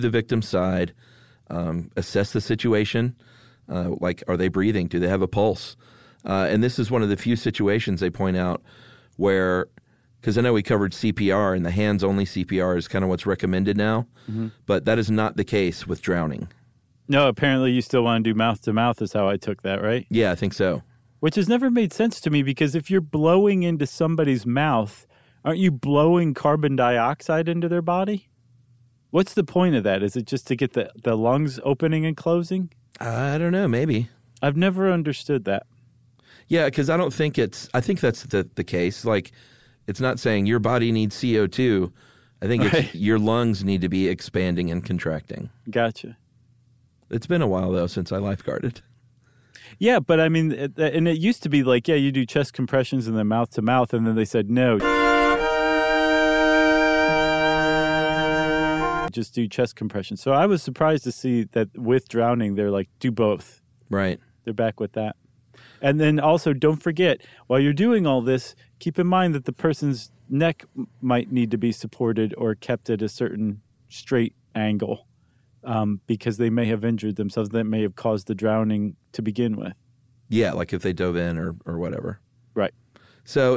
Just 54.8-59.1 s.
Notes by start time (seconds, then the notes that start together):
54.80 D4 F4 A#4 F5
55.38 D#4 G5
57.08 D#3
58.79 F4